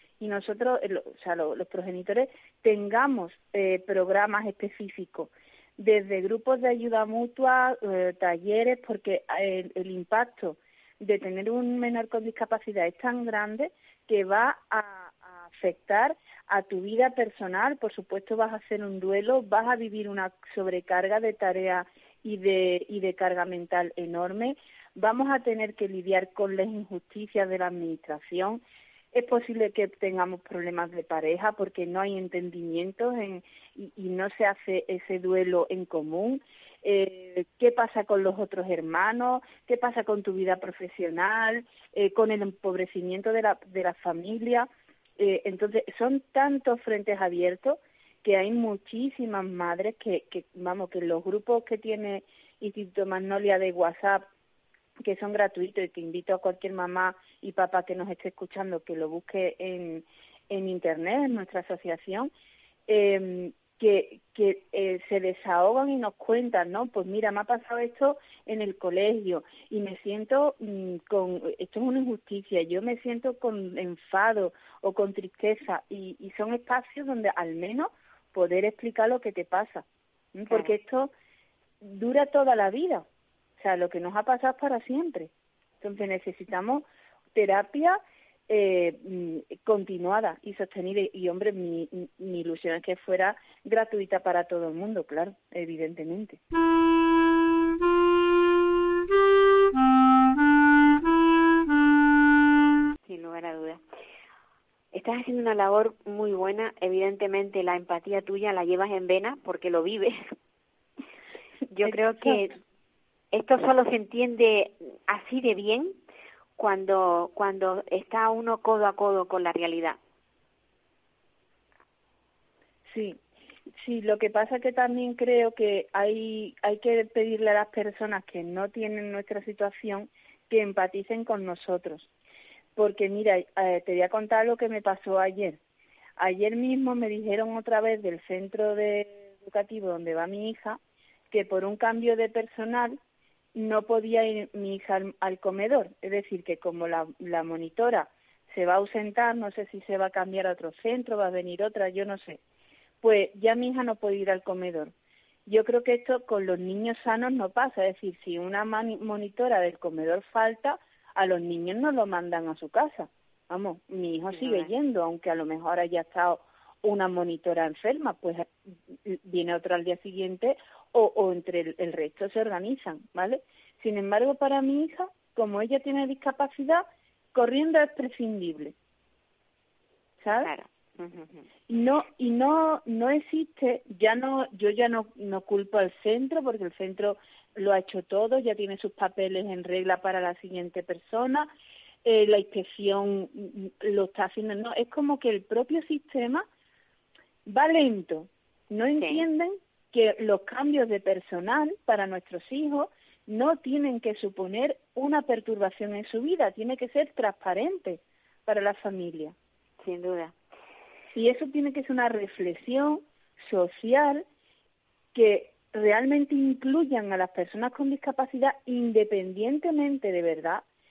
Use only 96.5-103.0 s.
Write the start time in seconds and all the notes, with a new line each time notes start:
96.52 E4
97.78 F4
99.08 G4
99.72 C4
100.34 D4
101.01 E4
101.65 D4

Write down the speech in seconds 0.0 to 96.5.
y nosotros, eh, o sea, lo, los progenitores, tengamos eh, programas específicos, desde grupos de ayuda mutua, eh, talleres, porque el, el, impacto de tener un menor con discapacidad es tan grande que va a, a afectar a tu vida personal, por supuesto vas a hacer un duelo, vas a vivir una sobrecarga de tarea y de, y de carga mental enorme, vamos a tener que lidiar con las injusticias de la administración. Es posible que tengamos problemas de pareja porque no hay entendimientos en, y, y, no se hace ese duelo en común. Eh, ¿Qué pasa con los otros hermanos? ¿Qué pasa con tu vida profesional? Eh, ¿Con el empobrecimiento de la, de la familia? Eh, entonces, son tantos frentes abiertos que hay muchísimas madres que, que, vamos, que los grupos que tiene Instituto Magnolia de WhatsApp que son gratuitos y que invito a cualquier mamá y papá que nos esté escuchando que lo busque en, en internet, en nuestra asociación, eh, que, que eh, se desahogan y nos cuentan, ¿no? Pues mira, me ha pasado esto en el colegio y me siento mmm, con, esto es una injusticia, yo me siento con enfado o con tristeza y, y son espacios donde al menos poder explicar lo que te pasa, porque esto dura toda la vida, sea, lo que nos ha pasado es para siempre. Entonces necesitamos terapia eh, continuada y sostenida. Y, hombre, mi, mi ilusión es que fuera gratuita para todo el mundo, claro, evidentemente.